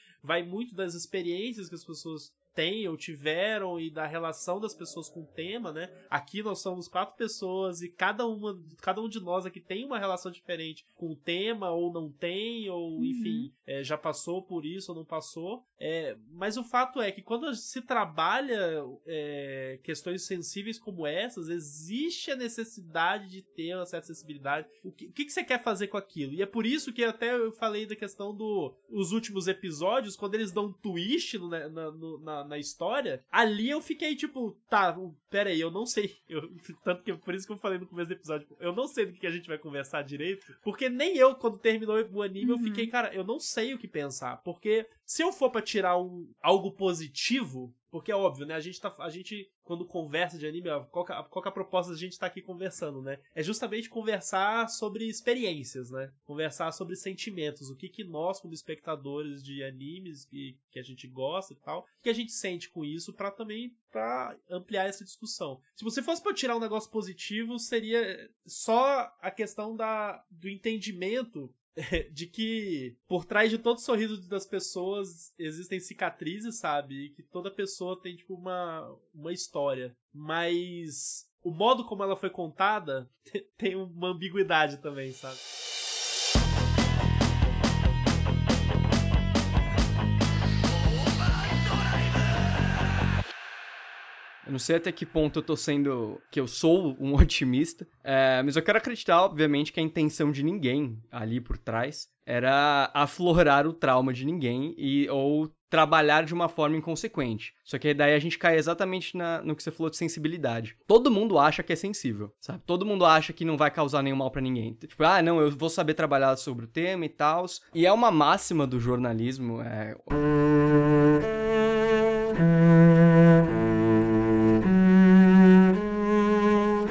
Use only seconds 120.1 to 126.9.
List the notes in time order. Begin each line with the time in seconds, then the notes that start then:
120.10 D3
121.21 A3
122.37 E3
123.48 A2
124.64 F#3
125.73 G#3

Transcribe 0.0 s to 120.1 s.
Vai muito das experiências que as pessoas têm ou tiveram e da relação das pessoas com o tema, né? Aqui nós somos quatro pessoas e cada uma, cada um de nós aqui tem uma relação diferente com o tema ou não tem ou uhum. enfim é, já passou por isso ou não passou. É, mas o fato é que quando se trabalha é, questões sensíveis como essas, existe a necessidade de ter uma certa sensibilidade. O que, o que, você quer fazer com aquilo? E é por isso que até eu falei da questão dos do, últimos episódios, quando eles dão um twist no, na, no, na, na, história, ali eu fiquei tipo, tá, pera aí, eu não sei. Eu, tanto que por isso que eu falei no começo do episódio, eu não sei do que a gente vai conversar direito, porque nem eu, quando terminou o anime, uhum. eu fiquei, cara, eu não sei o que pensar. Porque se eu for pra tirar um, algo positivo, porque é óbvio, né? A gente tá. A gente, quando conversa de anime, qual que, qual que é a proposta da gente estar tá aqui conversando, né? É justamente conversar sobre experiências, né? Conversar sobre sentimentos. O que que nós, como espectadores de animes que, que a gente gosta e tal, que a gente sente com isso para também para ampliar essa discussão. Se você fosse para tirar um negócio positivo, seria só a questão da, do entendimento de que por trás de todo sorriso das pessoas existem cicatrizes, sabe? E que toda pessoa tem, tipo, uma, uma história. Mas o modo como ela foi contada tem uma ambiguidade também, sabe? Eu não sei até que ponto eu tô sendo. que eu sou um otimista. É, mas eu quero acreditar, obviamente, que a intenção de ninguém ali por trás era aflorar o trauma de ninguém e ou trabalhar de uma forma inconsequente. Só que daí a gente cai exatamente na, no que você falou de sensibilidade. Todo mundo acha que é sensível, sabe? Todo mundo acha que não vai causar nenhum mal para ninguém. Tipo, ah, não, eu vou saber trabalhar sobre o tema e tal. E é uma máxima do jornalismo é,